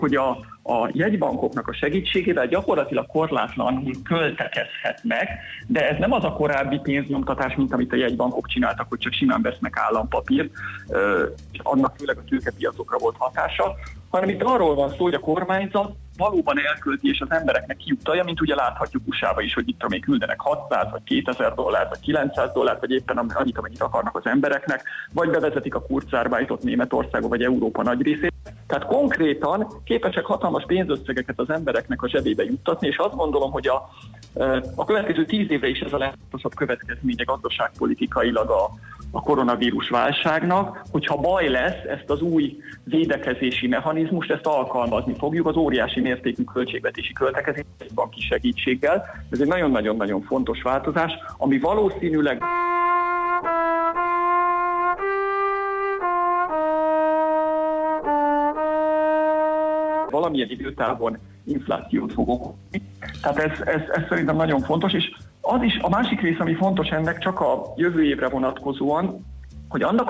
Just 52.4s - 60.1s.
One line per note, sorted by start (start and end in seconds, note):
52.40 53.43 F4
53.45 53.95 E4
53.95 54.97 F4
54.98 56.00 G4
56.01 56.49 F4
56.49 58.03 D#4
58.05 58.54 D4
58.54 60.08 D#4